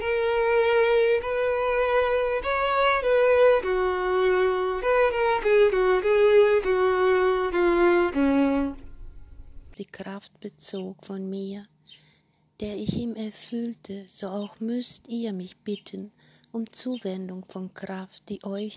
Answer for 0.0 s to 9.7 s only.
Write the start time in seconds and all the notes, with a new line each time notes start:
0.00 A#4
1.21 B4
2.43 C#5
3.02 B4
3.63 F#4
4.82 B4
5.11 A#4
5.43 G#4
5.72 F#4
6.02 G#4
6.64 F#4
7.52 F4
8.14 C#4